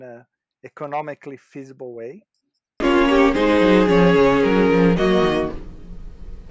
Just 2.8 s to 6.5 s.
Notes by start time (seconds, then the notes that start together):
2.80 A#3 C#4 F4 C#5
3.09 G4
3.33 G#3 D#4 G#4 C5
3.60 F#3
3.87 F3 C#4 C#5
4.15 C#3
4.42 F#3 A#4
4.70 F3
4.96 F#3 A#3 F#4 D#5
5.21 D#3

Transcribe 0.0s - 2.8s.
a economically feasible way.